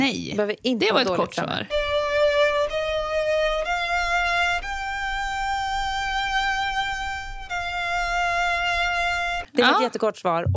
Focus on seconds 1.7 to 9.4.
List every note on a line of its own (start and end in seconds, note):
1.70 2.67 D5
2.69 3.64 D#5
3.64 4.61 F5
4.62 7.48 G5
7.48 9.42 F5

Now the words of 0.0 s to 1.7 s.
Nej, inte det var ett kort svar.